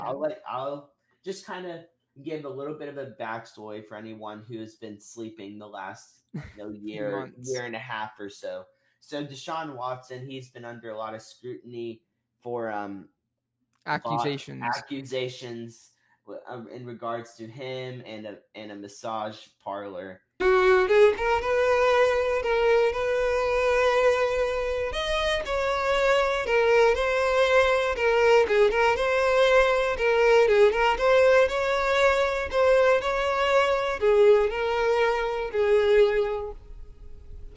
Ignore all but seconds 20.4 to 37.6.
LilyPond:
\new Staff \with { instrumentName = "violin" } { \time 4/4 \tempo 4 = 119 fis'4 gis'8 ais'8 b'2 | ais'4 b'2.~ | b'4 dis''4 cis''2 | ais'4 c''2 ais'4 |
gis'8 ais'8 c''2 ais'4 | gis'8 ais'8 c''4 cis''2 | c''4 cis''2 gis'4 | ais'2 gis'2 | }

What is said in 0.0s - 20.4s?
I'll let I'll just kind of give a little bit of a backstory for anyone who has been sleeping the last you know, year year and a half or so. So Deshaun Watson, he's been under a lot of scrutiny for um Accusations. accusations um, in regards to him and a and a massage parlor